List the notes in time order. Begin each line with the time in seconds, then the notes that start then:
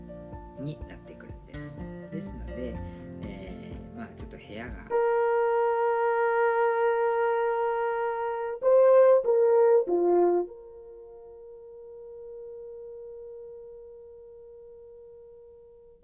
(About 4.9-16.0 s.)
4.90 A#4
8.61 C5
9.24 A#4
9.87 F4
10.47 A#4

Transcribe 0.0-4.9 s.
況になってくるんです。ですので、まあちょっと部屋が